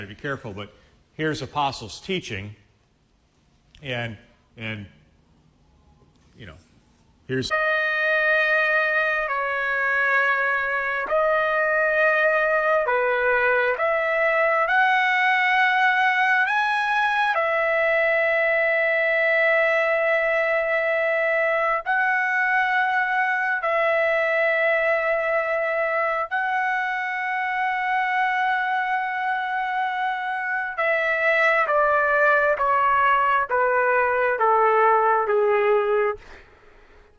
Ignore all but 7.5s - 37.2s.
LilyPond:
\new Staff \with { instrumentName = "trumpet" } { \time 4/4 \tempo 4 = 67 dis''2 cis''2 | dis''2 b'4 e''4 | fis''2 gis''4 e''4~ | e''1 |
fis''2 e''2~ | e''4 fis''2.~ | fis''2 e''4 d''4 | cis''4 b'4 a'4 gis'4 | }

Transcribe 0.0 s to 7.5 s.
to be careful, but here's apostles' teaching, and, and, you know, here's